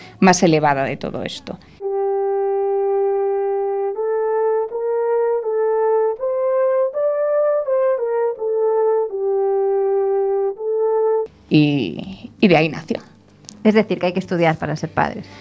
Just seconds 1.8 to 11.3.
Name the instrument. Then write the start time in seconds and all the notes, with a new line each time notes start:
horn
1.80 G4
3.95 A4
4.71 A#4
5.42 A4
6.19 C5
6.93 D5
7.65 C5
7.98 A#4
8.37 A4
9.09 G4
10.56 A4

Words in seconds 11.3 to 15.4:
Y, de ahí nació. Es decir, que hay que estudiar para ser padres.